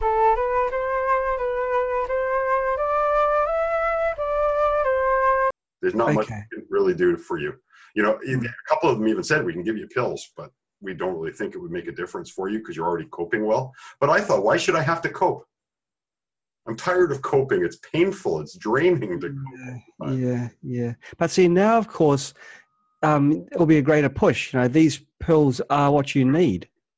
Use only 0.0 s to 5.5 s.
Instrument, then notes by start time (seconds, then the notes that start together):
flute
0.01 A4
0.35 B4
0.70 C5
1.37 B4
2.08 C5
2.77 D5
3.45 E5
4.17 D5
4.84 C5